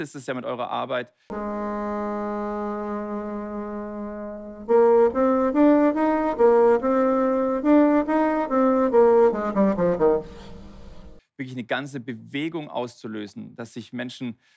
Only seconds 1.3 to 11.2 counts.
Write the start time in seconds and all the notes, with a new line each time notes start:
1.30 G#3
4.67 A#3
5.13 C4
5.53 D4
5.94 D#4
6.37 A#3
6.80 C4
7.62 D4
8.07 D#4
8.49 C4
8.91 A#3
9.31 G#3
9.54 G3
9.76 F3
9.98 D#3